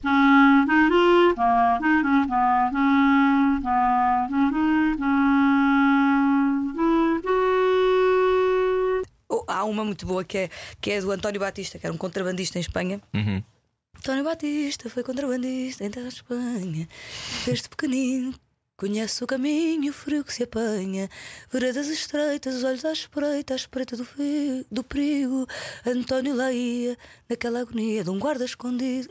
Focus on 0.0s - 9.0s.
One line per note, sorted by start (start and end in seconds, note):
0.03 0.66 C#4
0.66 0.89 D#4
0.89 1.34 F4
1.36 1.80 A#3
1.80 2.02 D#4
2.02 2.25 C#4
2.28 2.71 B3
2.71 3.61 C#4
3.61 4.29 B3
4.29 4.50 C#4
4.50 4.95 D#4
4.98 6.74 C#4
6.74 7.19 E4
7.23 9.03 F#4